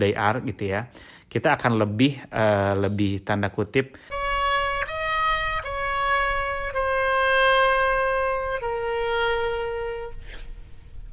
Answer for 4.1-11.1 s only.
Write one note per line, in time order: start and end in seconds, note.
4.10 4.85 C#5
4.87 5.62 D#5
5.63 6.74 C#5
6.74 8.61 C5
8.61 10.11 A#4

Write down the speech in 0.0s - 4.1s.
they are gitu ya kita akan lebih uh, lebih tanda kutip